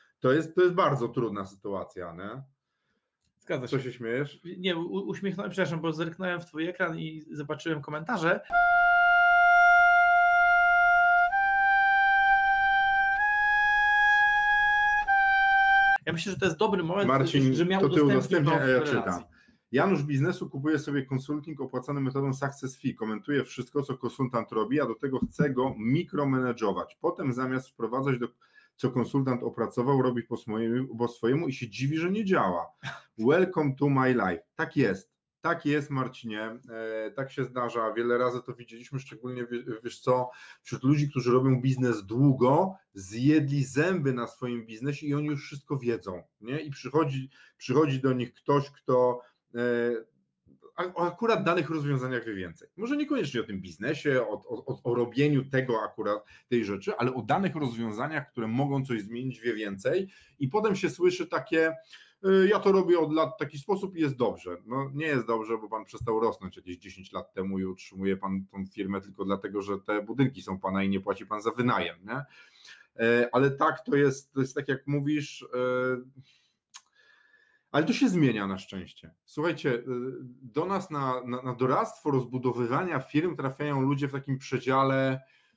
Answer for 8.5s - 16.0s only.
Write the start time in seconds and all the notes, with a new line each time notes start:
8.50 F5
11.30 G5
13.17 G#5
15.06 G5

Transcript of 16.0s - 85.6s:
Ja myślę, że to jest dobry moment, Marcin, że miał to ty udostępnia, ja czytam. Janusz Biznesu kupuje sobie konsulting opłacany metodą Success Fee, komentuje wszystko, co konsultant robi, a do tego chce go mikromanageować. Potem zamiast wprowadzać do co konsultant opracował, robi po swojemu, po swojemu i się dziwi, że nie działa. Welcome to my life. Tak jest. Tak jest, Marcinie, e, tak się zdarza. Wiele razy to widzieliśmy, szczególnie wiesz co, wśród ludzi, którzy robią biznes długo, zjedli zęby na swoim biznesie i oni już wszystko wiedzą. Nie? I przychodzi, przychodzi do nich ktoś, kto e, o akurat danych rozwiązaniach wie więcej. Może niekoniecznie o tym biznesie, o, o, o, robieniu tego akurat tej rzeczy, ale o danych rozwiązaniach, które mogą coś zmienić, wie więcej i potem się słyszy takie y, ja to robię od lat w taki sposób i jest dobrze. No nie jest dobrze, bo pan przestał rosnąć jakieś 10 lat temu i utrzymuje pan tą firmę tylko dlatego, że te budynki są pana i nie płaci pan za wynajem, nie? E, ale tak, to jest, to jest tak jak mówisz, e, ale to się zmienia na szczęście. Słuchajcie, y, do nas na, na, na doradztwo rozbudowywania firm trafiają ludzie w takim przedziale